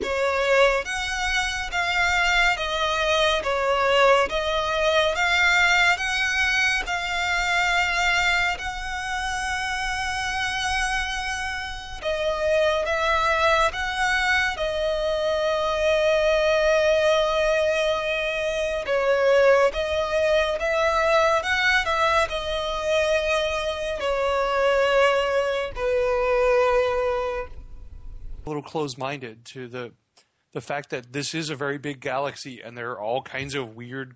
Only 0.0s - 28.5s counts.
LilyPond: \new Staff \with { instrumentName = "violin" } { \time 4/4 \tempo 4 = 70 cis''4 fis''4 f''4 dis''4 | cis''4 dis''4 f''4 fis''4 | f''2 fis''2~ | fis''2 dis''4 e''4 |
fis''4 dis''2.~ | dis''2 cis''4 dis''4 | e''4 fis''8 e''8 dis''2 | cis''2 b'2 | }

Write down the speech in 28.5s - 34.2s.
little closed-minded to the the fact that this is a very big galaxy, and there are all kinds of weird,